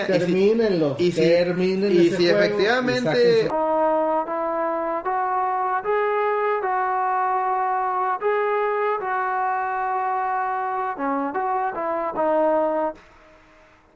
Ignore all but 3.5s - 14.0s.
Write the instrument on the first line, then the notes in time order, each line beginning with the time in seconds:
trombone
3.50 D#4
4.26 E4
5.04 F#4
5.84 G#4
6.62 F#4
8.20 G#4
9.00 F#4
10.97 C#4
11.34 F#4
11.74 E4
12.15 D#4